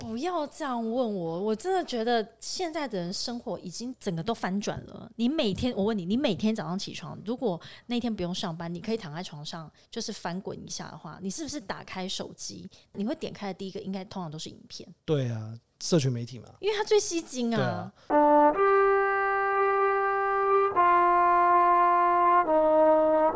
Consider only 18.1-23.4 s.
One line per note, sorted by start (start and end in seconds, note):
18.10 18.53 D4
18.54 20.71 G4
20.75 22.46 F4
22.46 23.33 D#4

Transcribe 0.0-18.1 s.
不要这样问我，我真的觉得现在的人生活已经整个都翻转了。你每天，我问你，你每天早上起床，如果那天不用上班，你可以躺在床上就是翻滚一下的话，你是不是打开手机，你会点开的第一个应该通常都是影片，对啊，社群媒体嘛，因为它最吸睛啊。